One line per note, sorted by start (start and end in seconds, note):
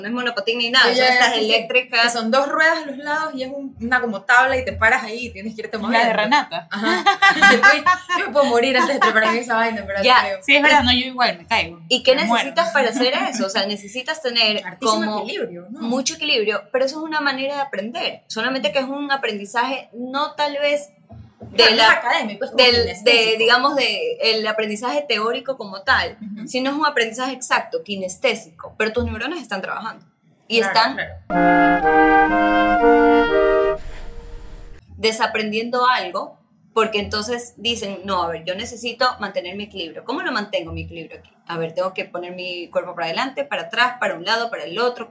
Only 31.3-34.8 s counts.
31.30 31.80 F3
31.30 31.79 D4
31.30 31.82 G#4
31.30 31.79 F5
31.79 32.27 D#3
31.79 32.78 D#4
31.79 32.29 G4
31.79 32.28 G5
32.27 32.76 G#3
32.27 32.78 C5
32.27 33.27 F5
32.78 33.25 A#3
32.78 33.26 D4
32.78 33.76 A#4
33.25 33.74 D#3
33.25 33.76 G4
33.25 33.79 D#5